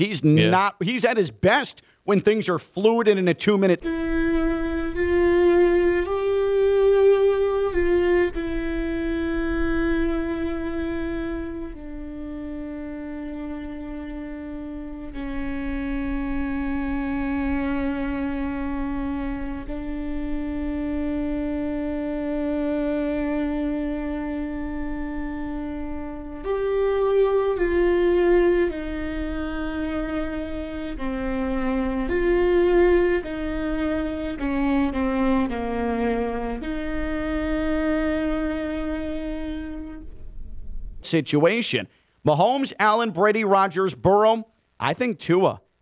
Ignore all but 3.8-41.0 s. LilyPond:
\new Staff \with { instrumentName = "viola" } { \time 4/4 \tempo 4 = 53 e'4 f'4 g'4. f'8 | e'2. d'4~ | d'2 cis'2~ | cis'2 d'2~ |
d'1 | g'4 f'4 dis'2 | c'4 f'4 dis'4 cis'8 c'8 | ais4 dis'2. | }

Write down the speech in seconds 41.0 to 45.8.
situation. Mahomes, Allen, Brady, Rodgers, Burrow. I think Tua